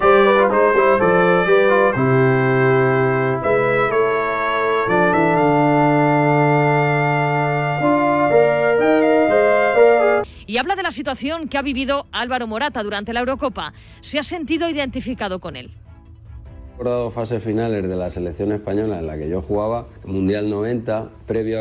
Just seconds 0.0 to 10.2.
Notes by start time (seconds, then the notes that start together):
0.00 G3 G4 C5 D5
0.25 B4
0.38 F4
0.49 G#3 D#4 C5
0.74 G3 E4
0.99 F3 A4 D5
1.45 G3 G4 B4
1.69 F4
1.92 C3 E4 G4 C5
3.41 G#3 B4 E5
3.88 A3 A4 C#5
4.87 F3 D4 D5
5.13 E3 E5
5.36 D3 F5
7.80 D4 F4 D5
8.30 A#3 A#4
8.77 D#4 D#5 G5
9.01 F5
9.28 G#3 C5
9.74 A#3 A#4 D5
10.00 G#4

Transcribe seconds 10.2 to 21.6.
Y habla de la situación que ha vivido Álvaro Morata durante la Eurocopa. Se ha sentido identificado con él. Recordado fases finales de la selección española en la que yo jugaba, Mundial 90, previo